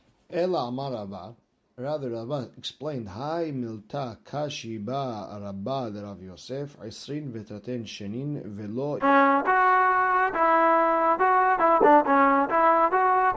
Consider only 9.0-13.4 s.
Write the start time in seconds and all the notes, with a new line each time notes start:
9.01 C#4
9.46 F#4
10.34 E4
11.19 F#4
11.59 E4
11.83 D4
12.06 C#4
12.49 E4
12.91 F#4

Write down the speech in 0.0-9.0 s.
Ela amar Rather, Rabbah explained, Hai milta kashi ba rabba de Rav Yosef, Isrin vetraten shenin velo